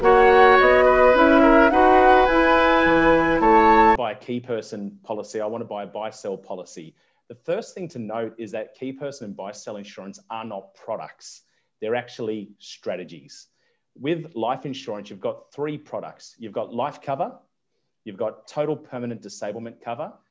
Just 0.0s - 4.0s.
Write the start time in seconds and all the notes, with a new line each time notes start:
0.00 A#3 F#4 C#5 F#5
0.59 B3 D#5
0.84 B4
1.14 C#4 E4 E5
1.42 A#4
1.70 D#4 F#4 B4 F#5
2.25 E4 G#5
2.85 E3
3.40 A3 C#5 A5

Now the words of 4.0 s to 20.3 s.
buy a key person policy. I want to buy a buy sell policy." The first thing to note is that key person and buy sell insurance are not products; they're actually strategies. With life insurance, you've got three products. You've got life cover, You've got total permanent disablement cover